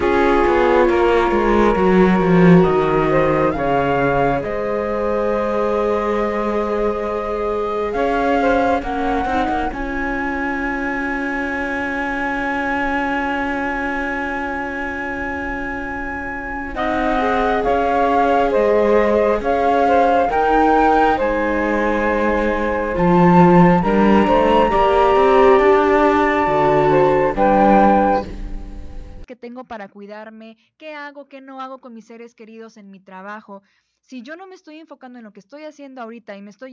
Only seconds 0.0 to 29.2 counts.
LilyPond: <<
  \new Staff \with { instrumentName = "flute" } { \time 4/4 \tempo 4 = 68 cis''2. dis''4 | f''4 dis''2.~ | dis''4 f''4 fis''4 gis''4~ | gis''1~ |
gis''2. fis''4 | f''4 dis''4 f''4 g''4 | gis''2 a''4 ais''4~ | ais''4 a''2 g''4 | }
  \new Staff \with { instrumentName = "saxophone" } { \time 4/4 gis'4 ais'2~ ais'8 c''8 | cis''4 c''2.~ | c''4 cis''8 c''8 cis''2~ | cis''1~ |
cis''2. dis''4 | cis''4 c''4 cis''8 c''8 ais'4 | c''2. ais'8 c''8 | d''2~ d''8 c''8 b'4 | }
  \new Staff \with { instrumentName = "viola" } { \time 4/4 f'2 fis'2 | gis'1~ | gis'2 cis'8 dis'8 f'4~ | f'1~ |
f'2. dis'8 gis'8~ | gis'2. dis'4~ | dis'2 f'4 d'4 | g'2 fis'4 d'4 | }
  \new Staff \with { instrumentName = "cello" } { \time 4/4 cis'8 b8 ais8 gis8 fis8 f8 dis4 | cis4 gis2.~ | gis4 cis'4 ais8 c'16 ais16 cis'4~ | cis'1~ |
cis'2. c'4 | cis'4 gis4 cis'4 dis'4 | gis2 f4 g8 a8 | ais8 c'8 d'4 d4 g4 | }
>>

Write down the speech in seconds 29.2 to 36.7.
que tengo para cuidarme, qué hago, qué no hago con mis seres queridos en mi trabajo si yo no me estoy enfocando en lo que estoy haciendo ahorita y me estoy